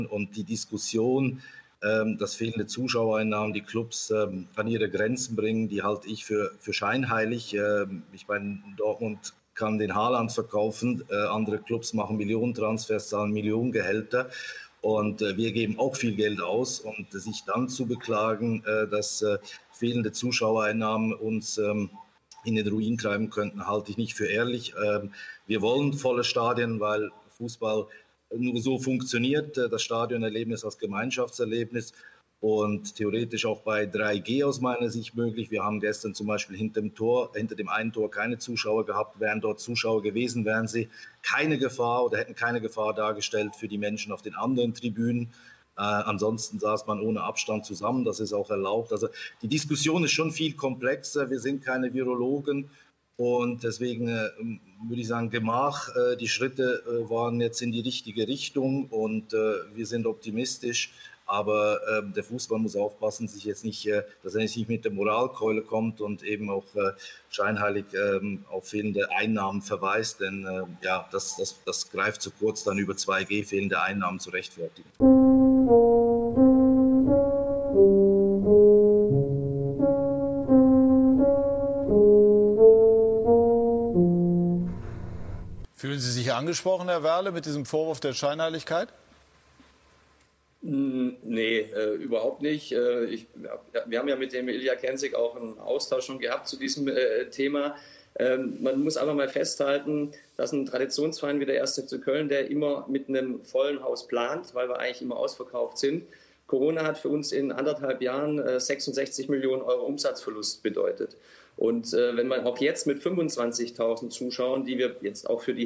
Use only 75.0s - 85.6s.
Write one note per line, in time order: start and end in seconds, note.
75.00 75.66 C4
75.66 76.35 A#3
76.35 77.04 C4
77.06 77.73 C#4
77.73 78.42 G3
78.44 79.09 G#3
79.09 79.78 C#3
79.78 80.47 C#4
80.48 81.17 C4
81.18 81.87 C#4
81.88 82.56 G#3
82.56 83.24 A3
83.24 83.93 A#3
83.93 84.62 F3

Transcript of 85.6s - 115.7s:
Fühlen Sie sich angesprochen, Herr Werle, mit diesem Vorwurf der Scheinheiligkeit? Nee, äh, überhaupt nicht. Äh, ich, wir haben ja mit dem Ilja Kensig auch einen Austausch schon gehabt zu diesem äh, Thema. Ähm, man muss einfach mal festhalten, dass ein Traditionsverein wie der erste zu Köln, der immer mit einem vollen Haus plant, weil wir eigentlich immer ausverkauft sind. Corona hat für uns in anderthalb Jahren äh, 66 Millionen Euro Umsatzverlust bedeutet. Und äh, wenn man auch jetzt mit 25.000 Zuschauern, die wir jetzt auch für die